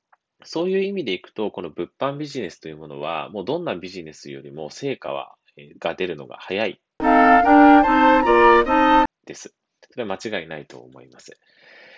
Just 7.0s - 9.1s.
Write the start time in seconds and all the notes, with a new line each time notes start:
7.00 C4 D#4 A4 F5
7.42 D4 A#4 G5
7.82 C4 D#4 C5 A5
8.22 A#3 F4 D5 A#5
8.64 C4 D#4 D#5 A5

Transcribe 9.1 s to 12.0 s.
です。それは間違いないと思います。